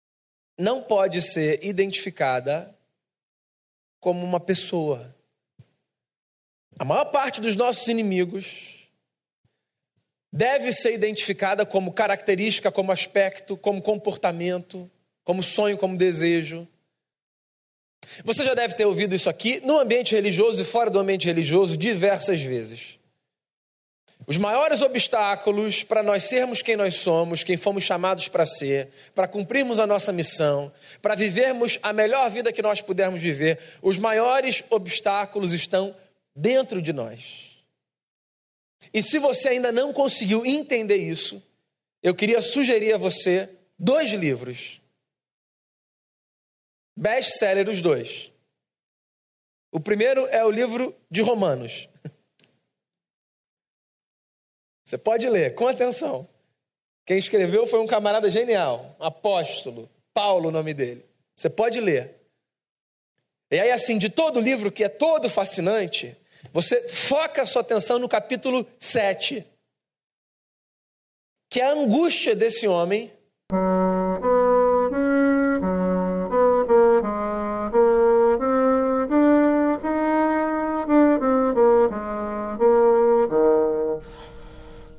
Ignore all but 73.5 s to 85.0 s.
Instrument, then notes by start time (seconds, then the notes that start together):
bassoon
73.50 F#3
74.21 B3
74.90 C#4
75.61 F#3
76.29 B3
76.67 A#3
77.01 G#3
77.71 A#3
78.38 C4
79.08 D4
79.82 D#4
80.87 D4
81.19 C4
81.54 A#3
81.89 G#3
82.58 A#3
83.28 D#3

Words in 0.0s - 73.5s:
não pode ser identificada como uma pessoa. A maior parte dos nossos inimigos deve ser identificada como característica, como aspecto, como comportamento, como sonho, como desejo. Você já deve ter ouvido isso aqui no ambiente religioso e fora do ambiente religioso diversas vezes. Os maiores obstáculos para nós sermos quem nós somos, quem fomos chamados para ser, para cumprirmos a nossa missão, para vivermos a melhor vida que nós pudermos viver, os maiores obstáculos estão dentro de nós. E se você ainda não conseguiu entender isso, eu queria sugerir a você dois livros. Best-seller os dois. O primeiro é o livro de Romanos. Você pode ler, com atenção. Quem escreveu foi um camarada genial, um apóstolo, Paulo, o nome dele. Você pode ler. E aí, assim, de todo o livro, que é todo fascinante, você foca a sua atenção no capítulo 7, que é a angústia desse homem,